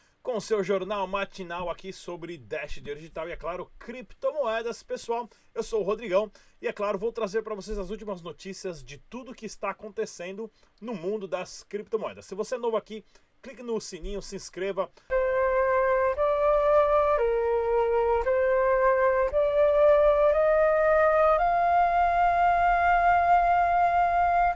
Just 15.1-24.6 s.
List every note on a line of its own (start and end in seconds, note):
15.10 16.15 C5
16.16 17.18 D5
17.18 18.23 A#4
18.25 19.30 C5
19.31 20.32 D5
20.32 21.38 D#5
21.38 24.54 F5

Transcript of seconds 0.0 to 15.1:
com seu jornal matinal aqui sobre Dash Dinheiro Digital e, é claro, criptomoedas. Pessoal, eu sou o Rodrigão e, é claro, vou trazer para vocês as últimas notícias de tudo que está acontecendo no mundo das criptomoedas. Se você é novo aqui, clique no sininho, se inscreva,